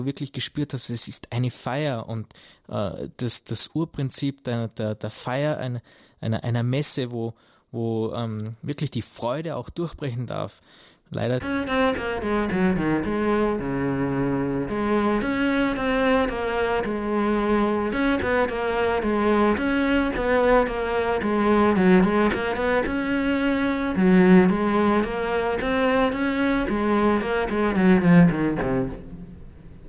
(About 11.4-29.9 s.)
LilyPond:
\new Staff \with { instrumentName = "cello" } { \time 4/4 \tempo 4 = 110 cis'8 c'8 ais8 gis8 fis8 dis8 gis4 | cis2 gis4 cis'4 | c'4 ais4 gis2 | cis'8 b8 ais4 gis4 cis'4 |
b4 ais4 gis4 fis8 gis8 | ais8 b8 cis'2 fis4 | gis4 ais4 c'4 cis'4 | gis4 ais8 gis8 fis8 f8 dis8 c8 | }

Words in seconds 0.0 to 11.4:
wirklich gespürt hast, es ist eine Feier und äh, das, das Urprinzip der, der, der Feier einer, einer, einer Messe, wo, wo ähm, wirklich die Freude auch durchbrechen darf. Leider